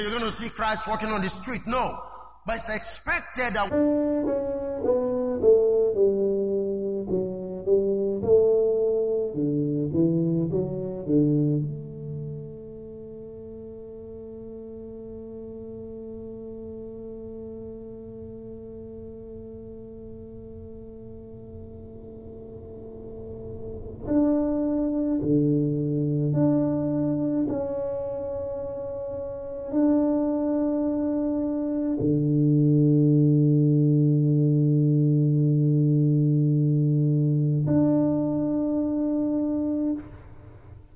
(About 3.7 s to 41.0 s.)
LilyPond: \new Staff \with { instrumentName = "tuba" } { \time 4/4 \tempo 4 = 53 d'8 cis'8 b8 a8 g4 fis8 g8 | a4 d8 e8 fis8 d8 a4~ | a1~ | a1~ |
a2 d'4 d4 | d'4 cis'2 d'4~ | d'4 d2.~ | d2 d'2 | }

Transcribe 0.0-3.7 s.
you're going to see Christ walking on the street. No. But it's expected that